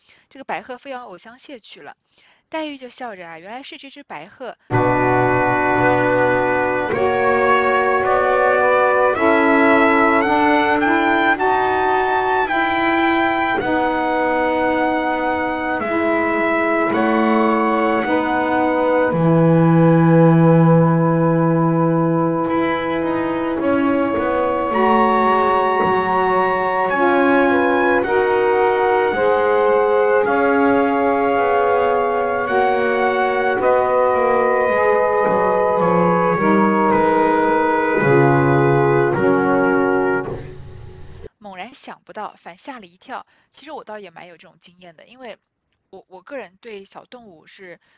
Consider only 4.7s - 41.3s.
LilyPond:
<<
  \new Staff \with { instrumentName = "trumpet" } { \time 4/4 \tempo 4 = 54 b'2 cis''4 d''4 | e''4 fis''8 g''8 a''4 g''4 | fis''2 e''4 fis''4~ | fis''4 gis''2.~ |
gis''2 ais''2 | gis''4 fis''2 f''4~ | f''4 fis''4 dis''2 | cis''4 b'2 ais'4 | }
  \new Staff \with { instrumentName = "saxophone" } { \time 4/4 fis'2 cis''4. b'8 | a'2 b'2~ | b'2. cis''4 | b'1~ |
b'4 cis''2.~ | cis''8 b'8 ais'4 c''4 cis''4~ | cis''2 b'2~ | b'8 ais'4. gis'4 fis'4 | }
  \new Staff \with { instrumentName = "saxophone" } { \time 4/4 d'2 fis'2 | e'4 d'8 e'8 fis'4 e'4 | dis'2 e'2 | dis'4 e'2.~ |
e'2 fis'2 | f'4 fis'4 gis'2~ | gis'4 fis'2 gis'4~ | gis'8 dis'4. f'4 cis'4 | }
  \new Staff \with { instrumentName = "double bass" } { \time 4/4 b,4 b4 ais4 b4 | cis'4 d'4 dis'4 e'4 | b2 gis4 a4 | b4 e2. |
e'8 dis'8 cis'8 b8 a8 gis8 fis4 | cis'4 dis'4 gis4 cis'4 | b4 ais4 b8 ais8 gis8 fis8 | f8 g8 gis4 cis4 fis4 | }
>>